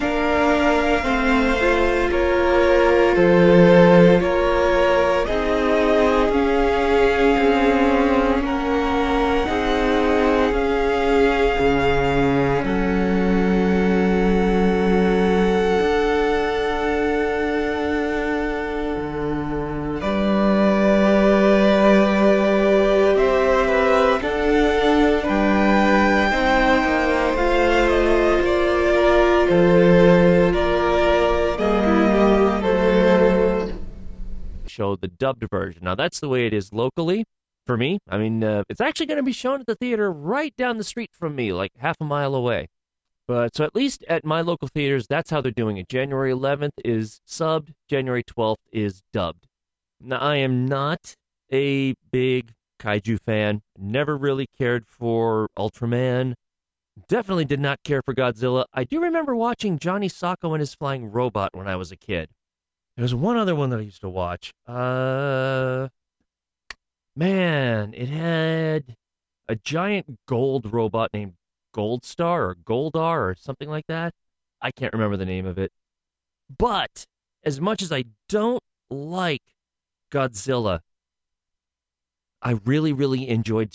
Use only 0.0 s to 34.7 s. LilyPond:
<<
  \new Staff \with { instrumentName = "violin" } { \time 4/4 \tempo 4 = 57 f''2 cis''4 c''4 | cis''4 dis''4 f''2 | fis''2 f''2 | fis''1~ |
fis''2. d''4~ | d''2 e''4 fis''4 | g''2 f''8 dis''8 d''4 | c''4 d''4 dis''4 c''4 | }
  \new Staff \with { instrumentName = "violin" } { \time 4/4 ais'4 c''4 ais'4 a'4 | ais'4 gis'2. | ais'4 gis'2. | a'1~ |
a'2. b'4~ | b'2 c''8 b'8 a'4 | b'4 c''2~ c''8 ais'8 | a'4 ais'4 gis'16 e'16 g'8 a'4 | }
  \new Staff \with { instrumentName = "viola" } { \time 4/4 d'4 c'8 f'2~ f'8~ | f'4 dis'4 cis'2~ | cis'4 dis'4 cis'2~ | cis'2. d'4~ |
d'1 | g'2. d'4~ | d'4 dis'4 f'2~ | f'2 ais4 a4 | }
  \new Staff \with { instrumentName = "cello" } { \time 4/4 ais4 a4 ais4 f4 | ais4 c'4 cis'4 c'4 | ais4 c'4 cis'4 cis4 | fis2. d'4~ |
d'2 d4 g4~ | g2 c'4 d'4 | g4 c'8 ais8 a4 ais4 | f4 ais4 g4 fis4 | }
>>